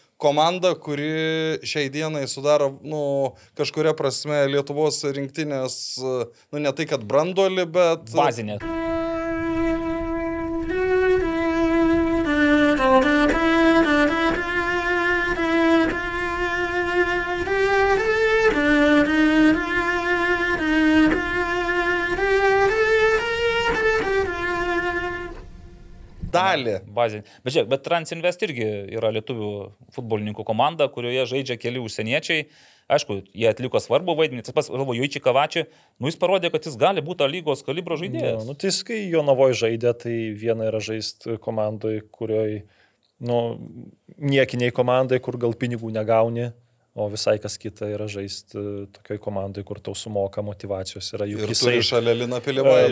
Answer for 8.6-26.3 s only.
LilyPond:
\new Staff \with { instrumentName = "cello" } { \time 4/4 \tempo 4 = 115 e'1 | fis'4 e'2 d'4 | c'8 d'8 e'4 d'8 e'8 f'4~ | f'4 e'4 f'2~ |
f'4 g'4 a'4 d'4 | dis'4 f'2 dis'4 | f'2 g'4 a'4 | ais'4 a'8 g'8 f'2 | }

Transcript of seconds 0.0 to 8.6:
komanda, kuri šiai dienai sudaro, nu, kažkuria prasme Lietuvos rinktinės, nu, ne tai, kad brandolį, bet Bazinė.